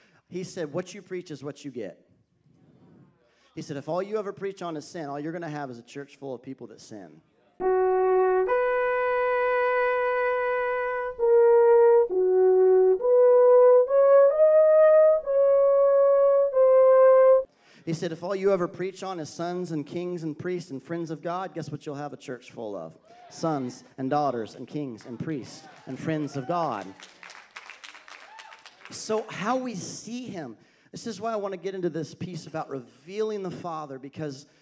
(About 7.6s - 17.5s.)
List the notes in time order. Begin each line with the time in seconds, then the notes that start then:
7.60 F#4
8.47 B4
11.18 A#4
12.09 F#4
12.99 B4
13.87 C#5
14.30 D#5
15.23 C#5
16.52 C5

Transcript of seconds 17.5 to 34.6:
He said, If all you ever preach on is sons and kings and priests and friends of God, guess what you'll have a church full of? Sons and daughters and kings and priests and friends of God. So, how we see Him, this is why I want to get into this piece about revealing the Father because